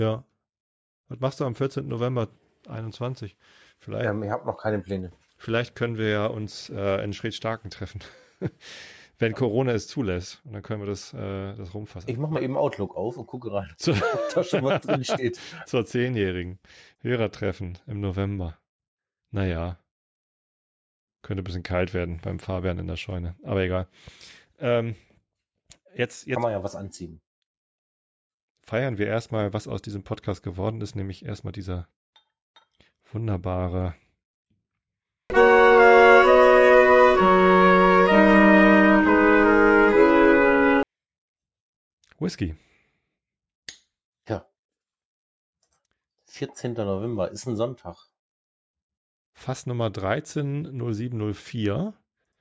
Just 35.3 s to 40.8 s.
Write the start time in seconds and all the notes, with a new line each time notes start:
35.30 A#3 F#4 C#5 F#5
35.78 F5
36.22 B3 D#5
36.73 B4
37.15 F#3 A#4 C#5
38.06 G3 D#4 D#5
39.03 G#3 G#4 B4
39.44 A#4
39.91 C#3 E4 B4
40.39 C#4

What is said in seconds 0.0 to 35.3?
Ja. Was machst du am 14. November 21? Vielleicht. Ähm, ich habe noch keine Pläne. Vielleicht können wir ja uns äh, in Schredstarken treffen. Wenn Corona es zulässt. Und dann können wir das, äh, das rumfassen. Ich mach mal eben Outlook auf und gucke rein, Zur, da schon was drin steht. Zur Zehnjährigen. Hörertreffen im November. Naja. Könnte ein bisschen kalt werden beim Fabian in der Scheune. Aber egal. Ähm, jetzt, jetzt. Kann man ja was anziehen. Feiern wir erstmal, was aus diesem Podcast geworden ist, nämlich erstmal dieser wunderbare